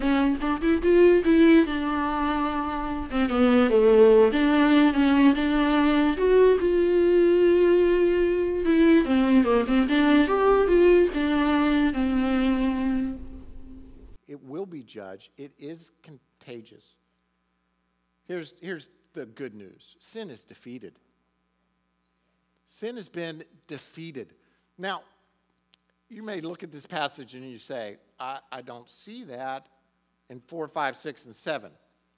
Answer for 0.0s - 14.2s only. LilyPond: \new Staff \with { instrumentName = "viola" } { \time 4/4 \tempo 4 = 146 cis'4 d'8 e'8 f'4 e'4 | d'2.~ d'8 c'8 | b4 a4. d'4. | cis'4 d'2 fis'4 |
f'1~ | f'4 e'4 c'4 ais8 c'8 | d'4 g'4 f'4 d'4~ | d'4 c'2. | }